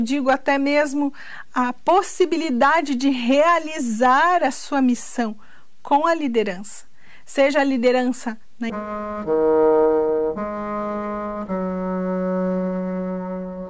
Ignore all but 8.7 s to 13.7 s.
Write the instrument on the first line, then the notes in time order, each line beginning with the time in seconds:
bassoon
8.70 G#3
9.25 D#3
10.35 G#3
11.47 F#3